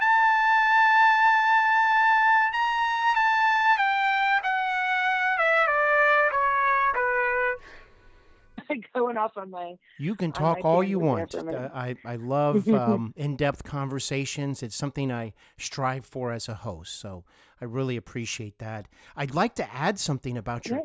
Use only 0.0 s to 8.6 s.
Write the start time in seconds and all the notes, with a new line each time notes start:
0.00 A5
2.52 A#5
3.15 A5
3.77 G5
4.43 F#5
5.37 E5
5.67 D5
6.31 C#5
6.94 B4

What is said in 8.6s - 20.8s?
going off on my. You can talk all you want. there for a minute. Uh, I, I love um, in depth conversations. It's something I strive for as a host. So I really appreciate that. I'd like to add something about your Right.